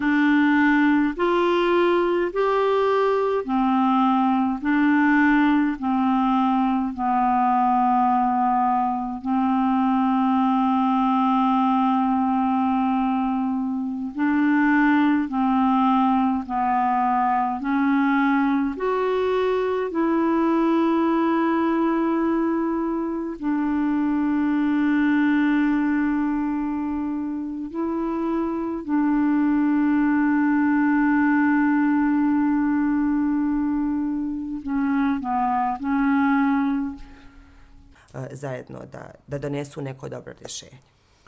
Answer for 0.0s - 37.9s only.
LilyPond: \new Staff \with { instrumentName = "clarinet" } { \time 4/4 \tempo 4 = 52 d'4 f'4 g'4 c'4 | d'4 c'4 b2 | c'1~ | c'16 d'4 c'4 b4 cis'8.~ |
cis'16 fis'4 e'2~ e'8.~ | e'16 d'2.~ d'8. | e'4 d'2.~ | d'2 cis'8 b8 cis'4 | }